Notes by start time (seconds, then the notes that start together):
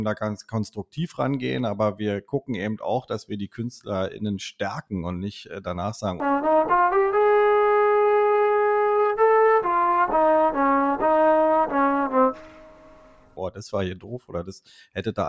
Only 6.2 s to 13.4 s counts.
6.20 C#4
6.43 D#4
6.69 F4
6.91 G4
7.12 G#4
9.17 A4
9.63 F4
10.11 D#4
10.53 C#4
11.00 D#4
11.69 C#4
12.10 C4